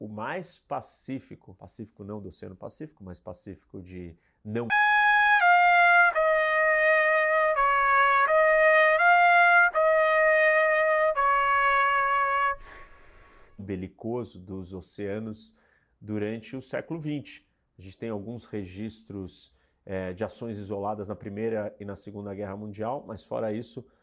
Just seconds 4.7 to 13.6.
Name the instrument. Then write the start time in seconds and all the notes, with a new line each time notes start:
trumpet
4.70 G#5
5.40 F5
6.14 D#5
7.55 C#5
8.27 D#5
8.98 F5
9.74 D#5
11.14 C#5